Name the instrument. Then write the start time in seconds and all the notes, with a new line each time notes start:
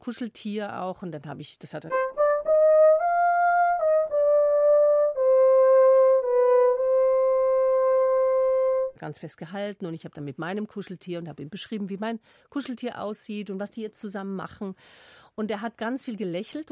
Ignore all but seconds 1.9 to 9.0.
horn
1.90 C5
2.17 D5
2.45 D#5
2.99 F5
3.80 D#5
4.09 D5
5.15 C5
6.22 B4
6.76 C5